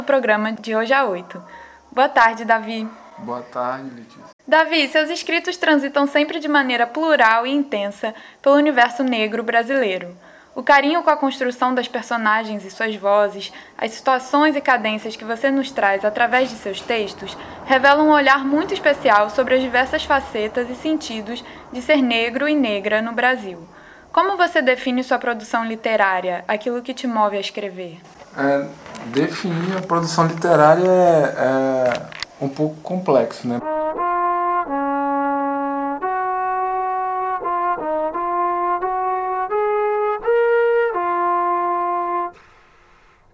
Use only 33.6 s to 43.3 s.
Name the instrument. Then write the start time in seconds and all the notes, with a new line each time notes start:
trombone
33.60 D#4
33.96 F4
34.66 C#4
36.01 F#4
37.43 F4
37.79 D#4
38.13 F4
38.81 F#4
39.50 G#4
40.23 A#4
40.93 F4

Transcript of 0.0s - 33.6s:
programa de hoje a oito. Boa tarde, Davi. Boa tarde, Letícia. Davi, seus escritos transitam sempre de maneira plural e intensa pelo universo negro brasileiro. O carinho com a construção das personagens e suas vozes, as situações e cadências que você nos traz através de seus textos, revelam um olhar muito especial sobre as diversas facetas e sentidos de ser negro e negra no Brasil. Como você define sua produção literária, aquilo que te move a escrever? É, definir a produção literária é, é um pouco complexo, né?